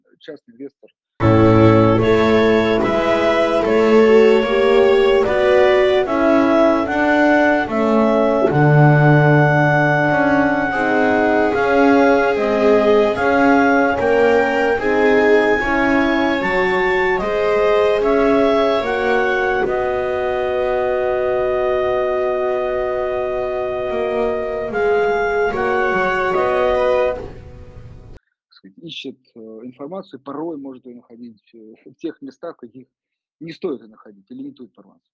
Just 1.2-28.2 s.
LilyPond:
<<
  \new Staff \with { instrumentName = "clarinet" } { \time 4/4 \tempo 4 = 74 a'4 cis''4 e''4 cis''4~ | cis''4 d''4 e''4 fis''4 | e''4 fis''2.~ | fis''8. f''4 dis''4 f''4 g''16~ |
g''8. gis''2 a''4 dis''16~ | dis''8. e''4 fis''4 dis''4~ dis''16~ | dis''1~ | dis''4 f''4 fis''4 dis''4 | }
  \new Staff \with { instrumentName = "viola" } { \time 4/4 e'4 a'4 b'4 a'4 | cis''4 b'4 a'2~ | a'2.~ a'8. gis'16~ | gis'2.~ gis'8. ais'16~ |
ais'8. gis'4 cis''2 c''16~ | c''8. cis''2 b'4~ b'16~ | b'1~ | b'2 cis''4. b'8 | }
  \new Staff \with { instrumentName = "horn" } { \time 4/4 cis'4 e'2~ e'8 fis'8 | g'4 fis'4 e'4 d'4 | cis'4 d'2~ d'8. dis'16~ | dis'8. cis'4 gis4 cis'4~ cis'16~ |
cis'8. dis'4 e'4 fis'4 gis'16~ | gis'4.~ gis'16 fis'2~ fis'16~ | fis'1~ | fis'4 gis'4 fis'2 | }
  \new Staff \with { instrumentName = "double bass" } { \time 4/4 a,4 a4 gis4 a4 | ais4 b4 cis'4 d'4 | a4 d2 cis'8. c'16~ | c'8. cis'4 c'4 cis'4 ais16~ |
ais8. c'4 cis'4 fis4 gis16~ | gis8. cis'4 ais4 b4~ b16~ | b1 | ais4 gis4 ais8 fis8 b4 | }
>>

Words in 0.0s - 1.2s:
частный инвестор